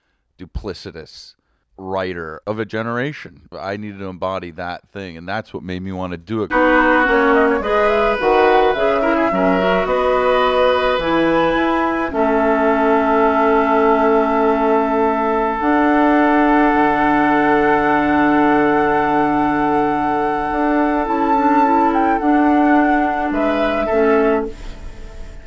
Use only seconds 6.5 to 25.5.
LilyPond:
<<
  \new Staff \with { instrumentName = "flute" } { \time 4/4 \tempo 4 = 107 b'4 cis''8 dis''16 cis''16 dis''8 e''8 fis''4 | e''2 dis''2 | gis''2 e''2~ | e''1~ |
e''16 fis''2.~ fis''8.~ | fis''1~ | fis''2 a''4. g''8 | fis''2 e''2 | }
  \new Staff \with { instrumentName = "oboe" } { \time 4/4 fis'2 b'2~ | b'8 ais'16 gis'16 ais'4 b'2~ | b'2 a'2~ | a'1~ |
a'1~ | a'1~ | a'1~ | a'2 b'4 a'4 | }
  \new Staff \with { instrumentName = "clarinet" } { \time 4/4 dis'4 cis'4 gis'4 fis'4 | gis'8 e'8 cis'8 fis'2~ fis'8 | e'2 cis'2~ | cis'1~ |
cis'16 d'2.~ d'8.~ | d'1~ | d'2 e'8 d'8 e'4 | d'2. cis'4 | }
  \new Staff \with { instrumentName = "bassoon" } { \time 4/4 b4 ais4 gis4 dis4 | cis4 fis4 b2 | e4 e'4 a2~ | a1~ |
a16 d'2 d4.~ d16~ | d1~ | d4 d'4 cis'2 | d'2 gis4 a4 | }
>>